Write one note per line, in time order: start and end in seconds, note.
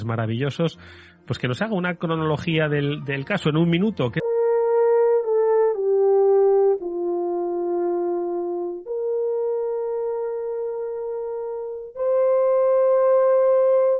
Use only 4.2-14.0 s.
4.20 5.23 A#4
5.23 5.74 A4
5.74 6.78 G4
6.81 8.86 F4
8.86 11.95 A#4
11.95 14.00 C5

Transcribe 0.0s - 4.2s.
maravillosos, pues que nos haga una cronología del, del, caso en un minuto, qué